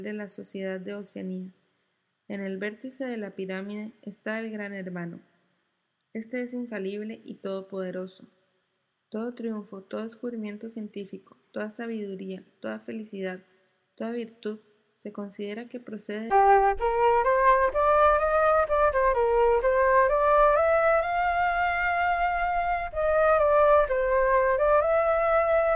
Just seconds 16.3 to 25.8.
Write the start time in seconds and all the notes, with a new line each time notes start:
16.30 G4
16.79 A#4
17.23 C5
17.73 D5
18.19 D#5
18.68 D5
18.92 C5
19.13 A#4
19.62 C5
20.08 D5
20.56 E5
21.01 F5
22.92 D#5
23.39 D5
23.88 C5
24.58 D5
24.81 E5